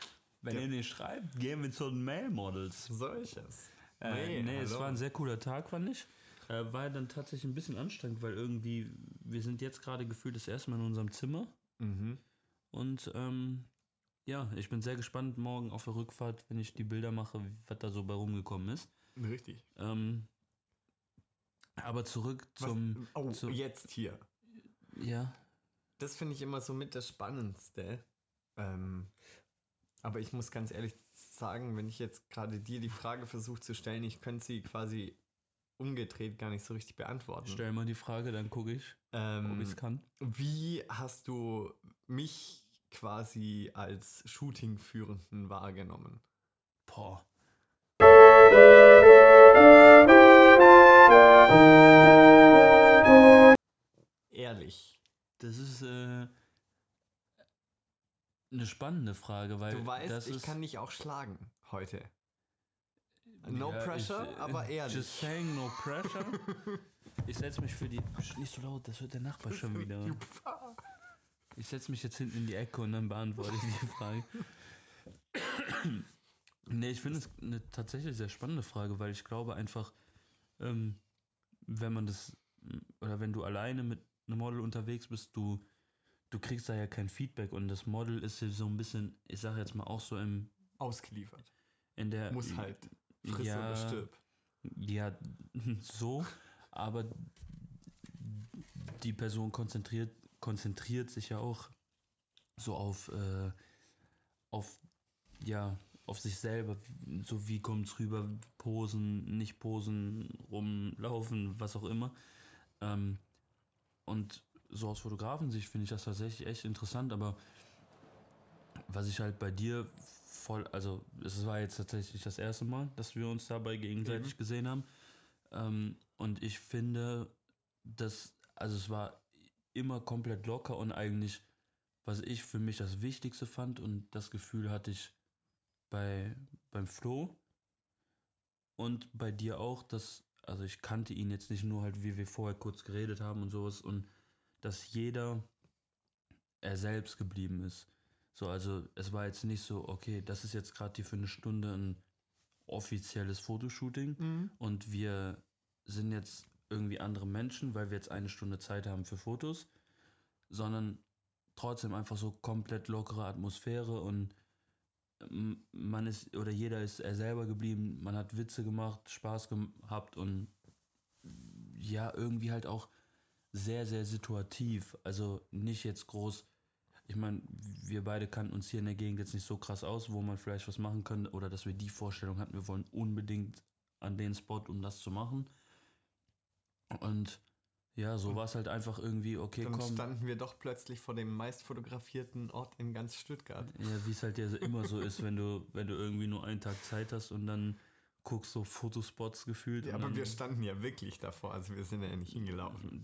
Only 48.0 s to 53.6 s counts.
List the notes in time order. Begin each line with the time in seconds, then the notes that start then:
48.00 A3 A4 C#5 E5
48.50 G#3 B4 D5
49.01 A3 A4 C#5
49.53 D4 D5 F5
50.06 E4 G4 C5 G5
50.56 F4 A5
51.08 A#3 D5 G5
51.48 D#3 D#4 A#4
52.03 D#4
52.52 C#4
53.04 C4 C5 G#5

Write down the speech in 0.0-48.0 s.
Wenn Ja. ihr nicht schreibt, gehen wir zu den Mail-Models. So ist es. Äh, nee, es war ein sehr cooler Tag, fand ich. Äh, war dann tatsächlich ein bisschen anstrengend, weil irgendwie, wir sind jetzt gerade gefühlt das erste Mal in unserem Zimmer. Mhm. Und ähm, ja, ich bin sehr gespannt morgen auf der Rückfahrt, wenn ich die Bilder mache, was da so bei rumgekommen ist. Richtig. Ähm, aber zurück Was, zum. oh, zu- jetzt hier. Ja. Das finde ich immer so mit das Spannendste. Ähm, aber ich muss ganz ehrlich sagen, wenn ich jetzt gerade dir die Frage versuche zu stellen, ich könnte sie quasi umgedreht gar nicht so richtig beantworten. Stell mal die Frage, dann gucke ich, ob Ähm, ich es kann. wie hast du mich quasi als Shooting-Führenden wahrgenommen? Boah,